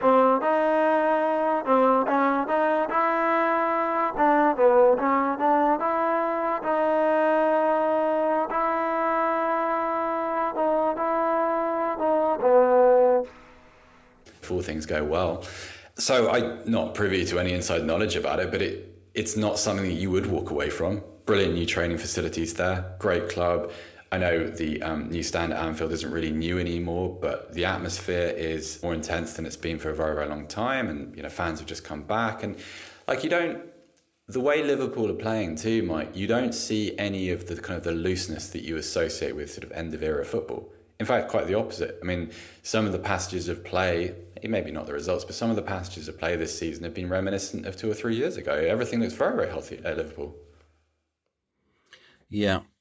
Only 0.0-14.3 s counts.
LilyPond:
\new Staff \with { instrumentName = "trombone" } { \time 4/4 \tempo 4 = 145 c'4 dis'2. | c'4 cis'4 dis'4 e'4~ | e'2 d'4 b4 | cis'4 d'4 e'2 |
dis'1~ | dis'8 e'2.~ e'8~ | e'4. dis'4 e'4.~ | e'4 dis'4 b2 | }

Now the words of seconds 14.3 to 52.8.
if all things go well. So I'm not privy to any inside knowledge about it, but it it's not something that you would walk away from. Brilliant new training facilities there, great club. I know the um, new stand at Anfield isn't really new anymore, but the atmosphere is more intense than it's been for a very, very long time. And, you know, fans have just come back. And, like, you don't, the way Liverpool are playing too, Mike, you don't see any of the kind of the looseness that you associate with sort of end of era football. In fact, quite the opposite. I mean, some of the passages of play, maybe not the results, but some of the passages of play this season have been reminiscent of two or three years ago. Everything looks very, very healthy at Liverpool. Yeah.